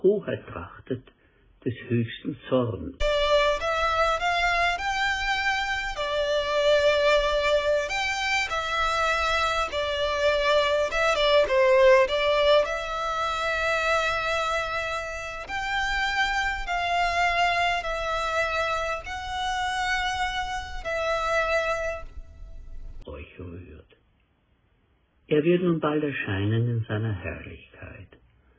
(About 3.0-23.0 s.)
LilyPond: \new Staff \with { instrumentName = "violin" } { \time 4/4 \tempo 4 = 101 d''4 e''4 f''4 g''4~ | g''4 d''2.~ | d''16 g''4 e''2 d''8.~ | d''4~ d''16 e''8 d''8 c''4 d''8.~ |
d''16 e''2.~ e''8.~ | e''4 g''2 f''4~ | f''4 e''2 fis''4~ | fis''2 e''2 | }